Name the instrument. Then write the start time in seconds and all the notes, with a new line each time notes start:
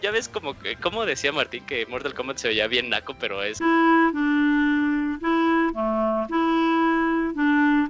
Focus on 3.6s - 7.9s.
clarinet
3.60 E4
4.12 D4
5.20 E4
5.73 A3
6.29 E4
7.34 D4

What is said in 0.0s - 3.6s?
ya ves como como decía Martín que Mortal Kombat se veía bien naco, pero es